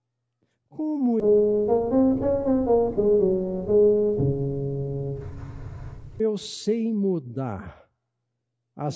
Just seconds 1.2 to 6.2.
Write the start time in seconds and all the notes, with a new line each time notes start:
1.20 G#3
1.67 A#3
1.90 C4
2.21 C#4
2.44 C4
2.66 A#3
2.96 G#3
3.19 F#3
3.67 G#3
4.18 C#3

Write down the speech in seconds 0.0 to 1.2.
Como